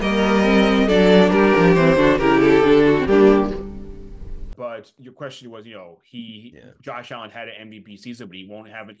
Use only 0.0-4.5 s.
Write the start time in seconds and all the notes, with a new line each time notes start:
0.00 G3 A#3 A#4 D#5
0.44 C4
0.86 F#3 D4 A4 D5
1.30 G3 G4 A#4
1.57 F3
1.74 E3 C4 C5
1.96 D3 D4 F#4
2.18 C#3 E4 G4 A#4
2.40 A4
2.63 D3 D4
2.86 F#4
2.98 C4
3.05 G3 A#3 D4 G4